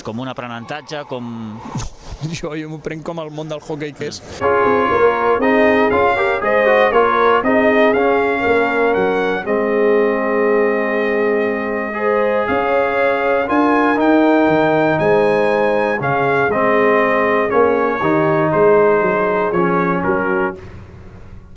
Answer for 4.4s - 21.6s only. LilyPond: <<
  \new Staff \with { instrumentName = "trumpet" } { \time 4/4 \tempo 4 = 119 cis''2 dis''4 f''4 | dis''4 cis''4 dis''4 f''4~ | f''4 fis''4 dis''2~ | dis''1 |
f''2 gis''4 g''4~ | g''4 gis''2 f''4 | dis''2 cis''2 | c''2 cis''4 ais'4 | }
  \new Staff \with { instrumentName = "horn" } { \time 4/4 gis'4 ais'4 gis'4. ais'8 | c''4 ais'4 gis'2 | ais'2 gis'2~ | gis'2. c''4 |
cis''2 ais'2~ | ais'4 c''2 gis'4~ | gis'2. g'4 | gis'2. fis'4 | }
  \new Staff \with { instrumentName = "trombone" } { \time 4/4 f'2 dis'4 f'8 g'8 | gis'8 fis'8 f'4 dis'4 cis'4~ | cis'2 c'2~ | c'2. gis'4~ |
gis'2 f'4 dis'4~ | dis'2. cis'4 | c'2 cis'4 dis'4~ | dis'2 cis'2 | }
  \new Staff \with { instrumentName = "tuba" } { \time 4/4 cis'8 c'8 ais4 c'4 cis'4 | gis4 ais4 c'4 cis'4 | ais4 fis4 gis2~ | gis1 |
cis'2 d'4 dis'4 | dis4 gis2 cis4 | gis2 ais4 dis4 | gis4 fis4 f4 fis4 | }
>>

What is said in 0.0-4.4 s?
Com un aprenentatge? Com... Jo, jo m'ho prenc com el món del hockey que és.